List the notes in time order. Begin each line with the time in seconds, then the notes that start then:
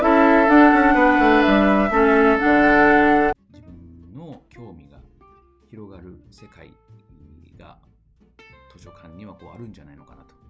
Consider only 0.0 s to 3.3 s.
0.00 C#4 E4 A4 E5
0.46 D4 F#5
0.73 C#4
0.94 B3 B4
1.18 A3
1.41 G3 E5
1.90 A3 C#4 A4
2.38 D3 D4 F#5